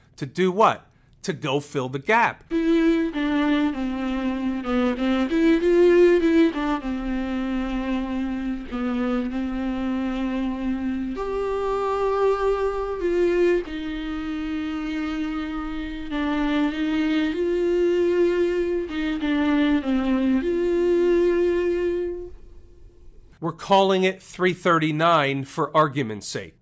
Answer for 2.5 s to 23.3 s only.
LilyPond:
\new Staff \with { instrumentName = "viola" } { \time 4/4 \tempo 4 = 97 e'4 d'4 c'4. b8 | c'8 e'8 f'4 e'8 d'8 c'4~ | c'2 b4 c'4~ | c'2 g'2~ |
g'4 f'4 dis'2~ | dis'2 d'4 dis'4 | f'2~ f'8 dis'8 d'4 | c'4 f'2. | }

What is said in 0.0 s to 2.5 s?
To do what? To go fill the gap.